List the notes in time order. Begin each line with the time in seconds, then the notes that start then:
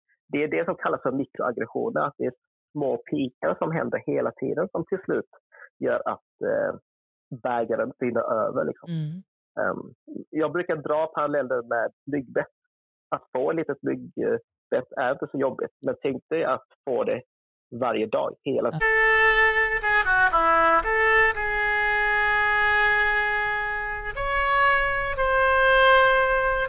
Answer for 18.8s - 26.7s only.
18.80 A4
19.82 G#4
20.04 F#4
20.31 E4
20.83 A4
21.34 G#4
24.15 C#5
25.16 C5